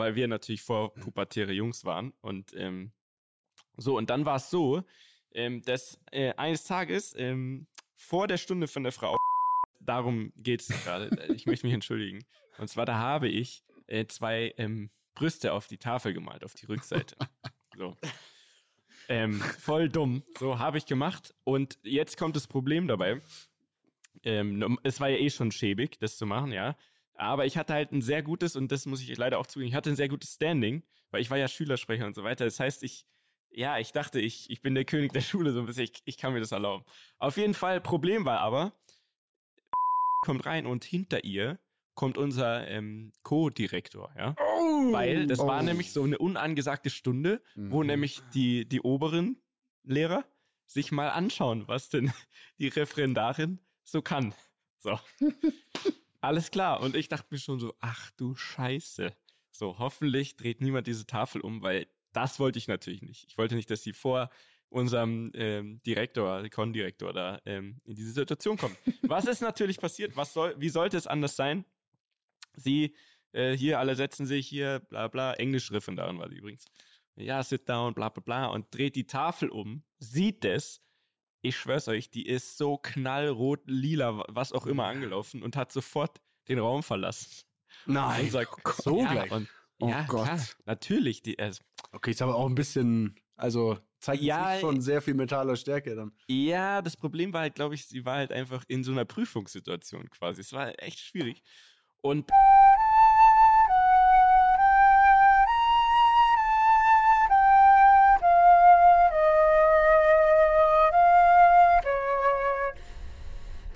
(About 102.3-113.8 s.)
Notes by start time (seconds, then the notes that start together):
102.30 G5
102.76 A5
103.67 F#5
104.56 G5
105.46 A#5
106.36 A5
107.28 G5
108.20 F5
109.10 D#5
110.91 F5
111.84 C#5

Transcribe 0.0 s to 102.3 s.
weil wir natürlich vor pubertäre Jungs waren und ähm, so und dann war es so, ähm, dass äh, eines Tages ähm, vor der Stunde von der Frau darum geht's gerade. Ich möchte mich entschuldigen. Und zwar da habe ich äh, zwei ähm, Brüste auf die Tafel gemalt, auf die Rückseite. So. Ähm, voll dumm. So habe ich gemacht. Und jetzt kommt das Problem dabei. Ähm, es war ja eh schon schäbig, das zu machen, ja. Aber ich hatte halt ein sehr gutes, und das muss ich leider auch zugeben, ich hatte ein sehr gutes Standing, weil ich war ja Schülersprecher und so weiter. Das heißt, ich, ja, ich dachte, ich, ich bin der König der Schule, so ein bisschen, ich, ich kann mir das erlauben. Auf jeden Fall, Problem war aber, kommt rein und hinter ihr kommt unser ähm, Co-Direktor, ja. Weil das war Oh. nämlich so eine unangesagte Stunde, wo Mhm. nämlich die, die oberen Lehrer sich mal anschauen, was denn die Referendarin so kann. So. Alles klar. Und ich dachte mir schon so, ach du Scheiße. So, hoffentlich dreht niemand diese Tafel um, weil das wollte ich natürlich nicht. Ich wollte nicht, dass sie vor unserem ähm, Direktor, Kondirektor da ähm, in diese Situation kommt. Was ist natürlich passiert? Was soll, wie sollte es anders sein? Sie, äh, hier, alle setzen sich hier, bla bla, Englischreferendarin war sie übrigens. Ja, sit down, bla bla bla, und dreht die Tafel um, sieht es, ich schwör's euch, die ist so knallrot, lila, was auch immer angelaufen und hat sofort den Raum verlassen. Nein, Und sagt, so ja, gleich. Und, Oh ja, Gott. klar, natürlich, die, äh, Okay, ist aber auch ein bisschen, also zeigt Ja, sich schon sehr viel mentaler Stärke dann. Ja, das Problem war halt, glaube ich, sie war halt einfach in so einer Prüfungssituation quasi. Es war echt schwierig. Und